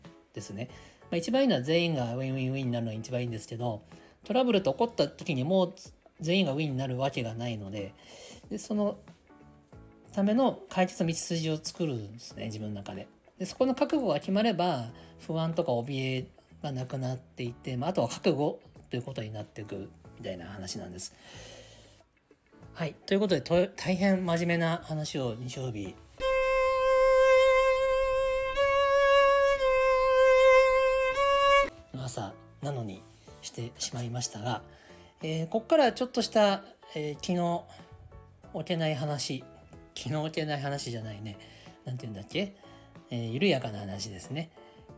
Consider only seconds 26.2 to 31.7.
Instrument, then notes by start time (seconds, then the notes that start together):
violin
26.20 C5
28.55 C#5
29.58 C5
31.14 C#5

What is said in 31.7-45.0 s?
の朝なのにしてしまいましたが、えー、ここからちょっとした、えー、昨日置けない話、昨日置けない話じゃないね。なんて言うんだっけ、えー、緩やかな話ですね。